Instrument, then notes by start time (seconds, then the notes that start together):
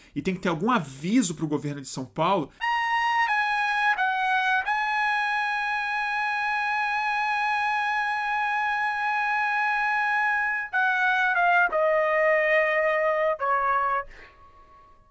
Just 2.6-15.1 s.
trumpet
2.60 A#5
3.28 G#5
3.96 F#5
4.65 G#5
10.72 F#5
11.35 F5
11.71 D#5
13.38 C#5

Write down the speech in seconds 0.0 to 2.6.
e tem que ter algum aviso para o governo de São Paulo